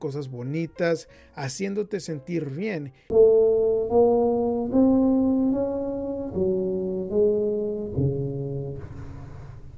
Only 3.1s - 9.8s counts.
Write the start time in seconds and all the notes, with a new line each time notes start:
3.10 A3
3.89 A#3
4.71 C4
5.51 C#4
6.34 F#3
7.10 G#3
7.96 C#3